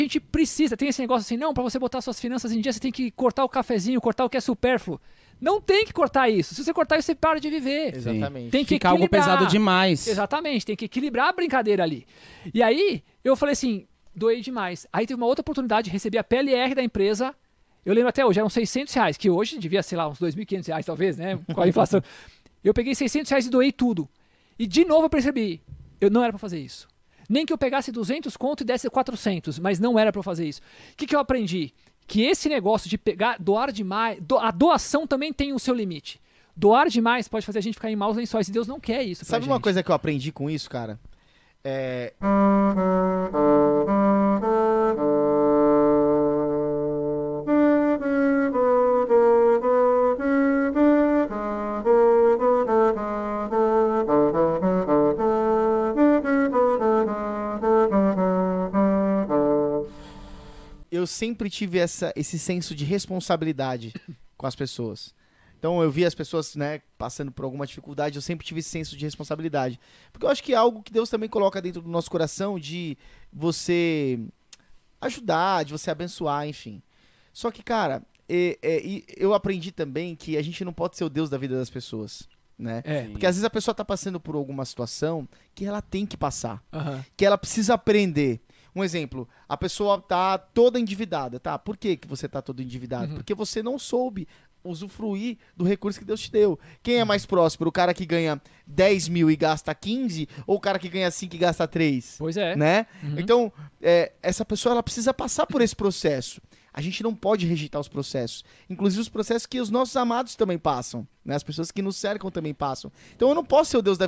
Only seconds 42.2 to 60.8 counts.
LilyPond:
\new Staff \with { instrumentName = "bassoon" } { \time 4/4 \tempo 4 = 109 g4 fis4 d4 g4 | a4 d2.~ | d4. d'4 cis'4 b8~ | b8 ais4 b4 cis'4 d'8~ |
d'8 gis4 ais4 b8 a8 gis8~ | gis8 a4 d8 e8 fis8 d8 a8~ | a4 d'8 cis'8 b8 a8 gis4 | a8 g8 fis4 g4 d4 | }